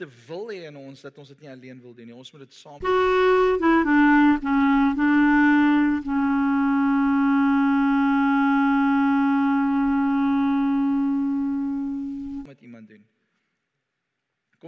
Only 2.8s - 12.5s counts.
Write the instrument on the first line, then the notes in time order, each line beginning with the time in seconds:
clarinet
2.82 F#4
3.59 E4
3.84 D4
4.42 C#4
4.95 D4
6.03 C#4